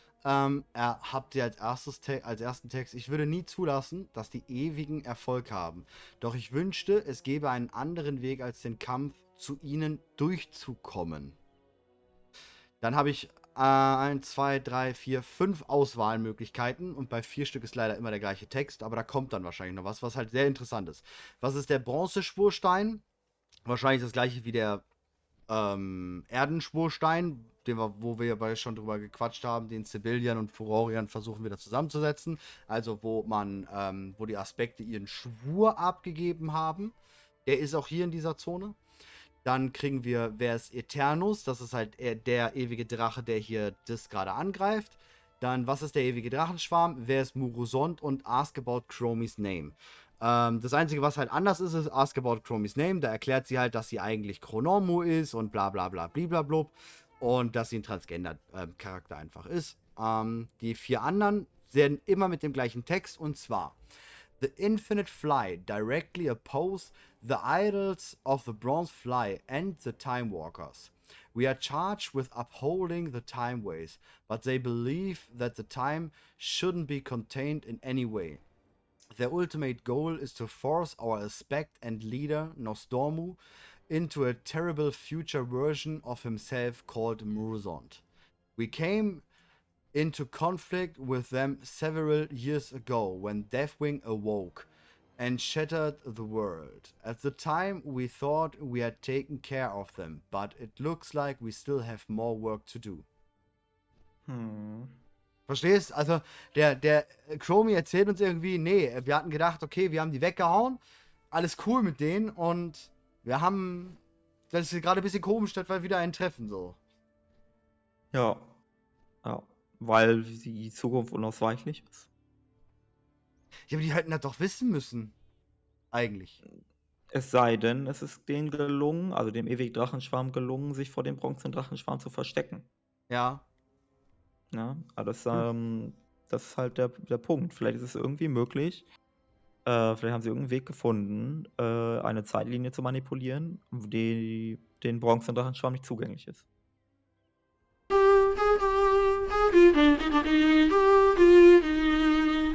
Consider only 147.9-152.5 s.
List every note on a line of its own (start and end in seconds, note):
147.90 148.36 G4
148.37 148.59 G#4
148.59 149.29 G4
149.30 149.52 G#4
149.52 149.74 F4
149.74 149.97 D4
150.00 150.11 D#4
150.11 150.23 D4
150.24 150.69 D#4
150.69 151.16 G4
151.17 151.61 F4
151.61 152.54 D#4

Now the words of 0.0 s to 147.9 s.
ähm, habt ihr als, erstes als ersten Text, ich würde nie zulassen, dass die ewigen Erfolg haben. Doch ich wünschte, es gäbe einen anderen Weg als den Kampf, zu ihnen durchzukommen. Dann habe ich äh, 1, 2, 3, 4, 5 Auswahlmöglichkeiten und bei vier Stück ist leider immer der gleiche Text, aber da kommt dann wahrscheinlich noch was, was halt sehr interessant ist. Was ist der Bronzeschwurstein? Wahrscheinlich das gleiche wie der ähm, Erdenschwurstein, den wir, wo wir ja schon drüber gequatscht haben, den Sibylian und Furorian versuchen wieder zusammenzusetzen. Also wo man, ähm, wo die Aspekte ihren Schwur abgegeben haben. Der ist auch hier in dieser Zone. Dann kriegen wir Vers Eternus, das ist halt der ewige Drache, der hier das gerade angreift. Dann, was ist der ewige Drachenschwarm? Wer ist Murusond? Und Ask About Chromie's Name. Ähm, das Einzige, was halt anders ist, ist Ask About Chromie's Name. Da erklärt sie halt, dass sie eigentlich Chronomu ist und bla bla bla bliblablub. Und dass sie ein Transgender-Charakter ähm, einfach ist. Ähm, die vier anderen werden immer mit dem gleichen Text und zwar The infinite fly directly oppose the idols of the bronze fly and the time walkers. We are charged with upholding the time ways, but they believe that the time shouldn't be contained in any way. Their ultimate goal is to force our aspect and leader, Nostormu, into a terrible future version of himself called Muruzond. We came into conflict with them several years ago when Deathwing awoke and shattered the world. At the time, we thought we had taken care of them, but it looks like we still have more work to do. Hm. Verstehst? Also, der, der Chromie erzählt uns irgendwie, nee, wir hatten gedacht, okay, wir haben die weggehauen, alles cool mit denen und wir haben, das ist gerade ein bisschen komisch, dass wir wieder ein Treffen, so. Ja. Ja weil die Zukunft unausweichlich ist. Ja, aber die hätten das doch wissen müssen. Eigentlich. Es sei denn, es ist denen gelungen, also dem ewig Drachenschwarm gelungen, sich vor dem bronzenen Drachenschwarm zu verstecken. Ja. Ja, aber das, ähm, das ist halt der, der Punkt. Vielleicht ist es irgendwie möglich, äh, vielleicht haben sie irgendeinen Weg gefunden, äh, eine Zeitlinie zu manipulieren, die den bronzenen Drachenschwarm nicht zugänglich ist.